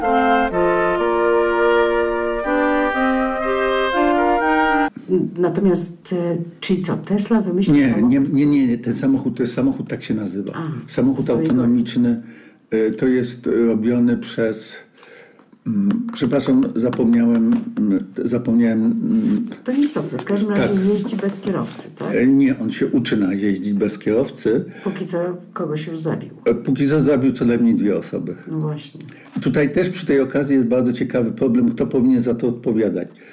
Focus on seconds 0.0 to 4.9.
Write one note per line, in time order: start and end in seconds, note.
0.00 0.49 A3
0.00 0.51 C4
0.00 0.51 C5
0.00 0.49 F5
0.50 0.98 F3
0.50 2.43 F4
0.50 0.99 A4
0.50 0.98 D#5
0.98 2.43 A#3
0.98 2.43 A#4
0.98 2.92 D5
2.43 2.92 B3
2.43 2.92 D4
2.43 3.40 G4
2.92 3.91 C4
2.92 3.42 C4
2.92 3.90 D#5
3.40 3.91 G4
3.40 4.14 C5
3.91 4.40 D4
3.91 4.40 F4
3.91 4.40 F5
4.16 4.88 A#4
4.40 4.88 D#4
4.40 4.66 D#4
4.40 4.88 G5
4.66 4.88 D4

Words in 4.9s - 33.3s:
Natomiast, e, czyli co, Tesla wymyślił Nie, samochód? nie, nie, nie, nie, ten samochód to jest samochód, tak się nazywa. A, samochód autonomiczny y, to jest y, robiony przez. Mm, Przepraszam, zapomniałem, mm, zapomniałem. mm, To nieistotne. W każdym razie Tak. jeździ bez kierowcy, tak? e, Nie, on się uczy na jeździć bez kierowcy. Póki co kogoś już zabił. E, Póki co zabił co najmniej dwie osoby. No właśnie. Tutaj też przy tej okazji jest bardzo ciekawy problem, kto powinien za to odpowiadać.